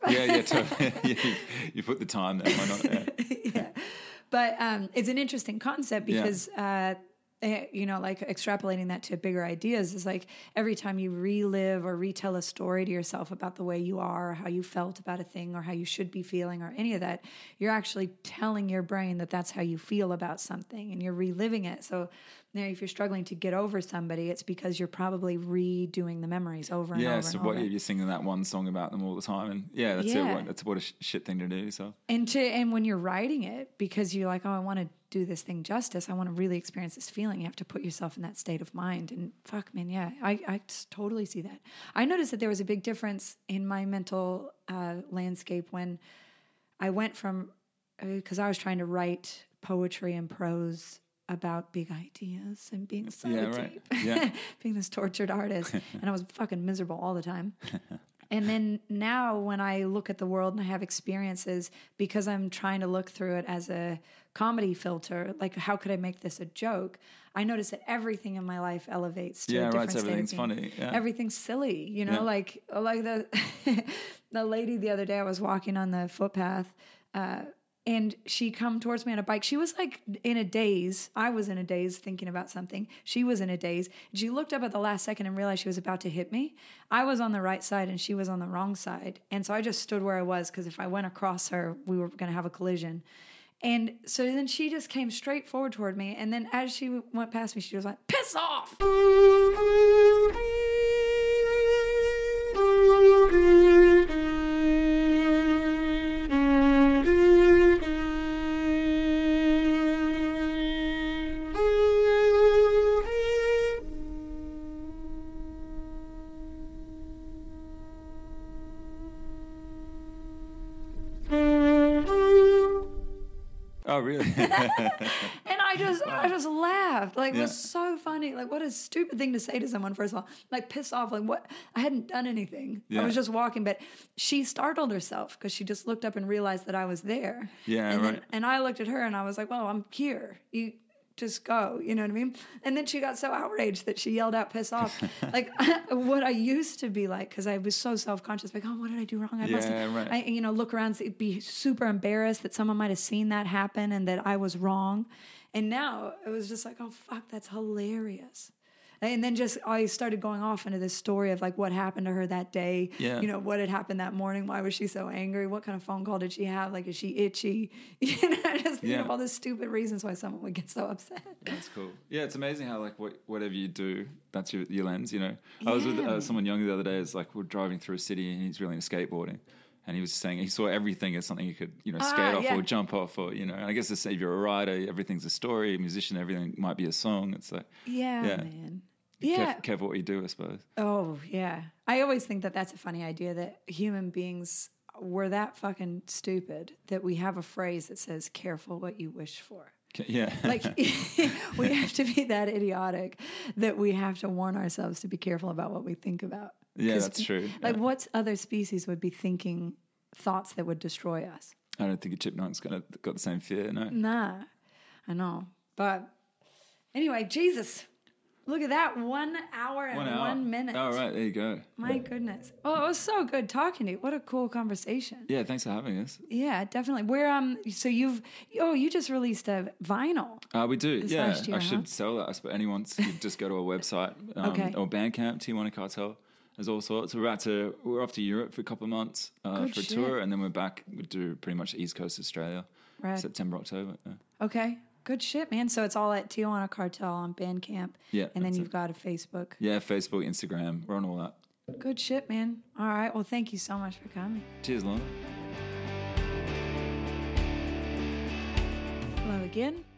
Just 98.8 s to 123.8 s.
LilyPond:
\new Staff \with { instrumentName = "viola" } { \time 4/4 \tempo 4 = 80 g'4 gis'4 ais'2~ | ais'4 g'4 f'4 dis'4~ | dis'2 cis'4 f'4 | dis'1~ |
dis'4 gis'2 ais'4 | dis'1~ | dis'1~ | dis'2 d'4 g'4 | }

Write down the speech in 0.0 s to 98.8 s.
yeah, yeah, totally. yeah, you, you put the time there. Why not? Yeah. But um, it's an interesting concept Yeah. because, uh, eh, you know, like extrapolating that to bigger ideas is like every time you relive or retell a story to yourself about the way you are, or how you felt about a thing, or how you should be feeling, or any of that, you're actually telling your brain that that's how you feel about something and you're reliving it. So, know, if you're struggling to get over somebody, it's because you're probably redoing the memories over and Yeah, over Yeah, so what you're singing that one song about them all the time, and yeah, that's Yeah. it. That's what a sh- shit thing to do. So and to and when you're writing it because you're like oh i want to do this thing justice i want to really experience this feeling you have to put yourself in that state of mind and fuck man yeah i, I totally see that i noticed that there was a big difference in my mental uh, landscape when i went from because i was trying to write poetry and prose about big ideas and being so Yeah, right. deep Yeah. being this tortured artist and i was fucking miserable all the time and then now, when I look at the world and I have experiences, because I'm trying to look through it as a comedy filter, like how could I make this a joke? I notice that everything in my life elevates to Yeah, a right, different of everything's funny, yeah. Everything's silly, you know, Yeah. like like the the lady the other day. I was walking on the footpath. Uh, and she come towards me on a bike. She was like in a daze. I was in a daze thinking about something. She was in a daze. She looked up at the last second and realized she was about to hit me. I was on the right side and she was on the wrong side. And so I just stood where I was because if I went across her, we were going to have a collision. And so then she just came straight forward toward me. And then as she went past me, she was like, piss off.